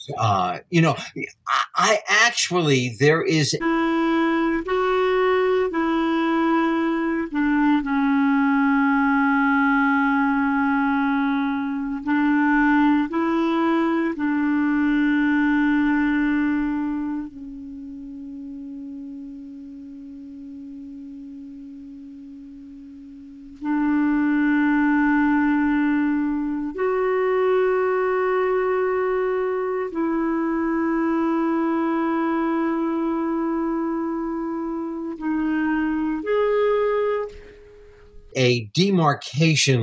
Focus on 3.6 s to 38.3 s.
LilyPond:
\new Staff \with { instrumentName = "clarinet" } { \time 4/4 \tempo 4 = 57 e'4 fis'4 e'4. d'8 | cis'1 | d'4 e'4 d'2~ | d'4 cis'2.~ |
cis'2. d'4~ | d'2 fis'2~ | fis'4 e'2.~ | e'2 dis'4 gis'4 | }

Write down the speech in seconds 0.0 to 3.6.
uh, you know, I, I actually there is